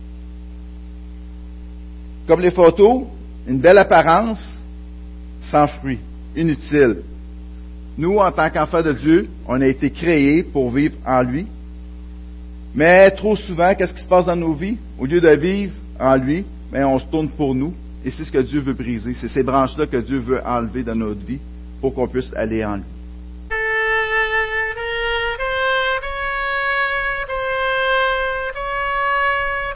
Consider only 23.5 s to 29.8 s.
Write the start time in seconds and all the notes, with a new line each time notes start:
23.50 A4
24.75 A#4
25.38 C5
26.01 C#5
27.28 C5
28.54 C#5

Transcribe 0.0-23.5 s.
Comme les photos, une belle apparence, sans fruit, inutile. Nous, en tant qu'enfants de Dieu, on a été créés pour vivre en lui. Mais trop souvent, qu'est-ce qui se passe dans nos vies? Au lieu de vivre en lui, mais on se tourne pour nous. Et c'est ce que Dieu veut briser. C'est ces branches-là que Dieu veut enlever de notre vie pour qu'on puisse aller en lui.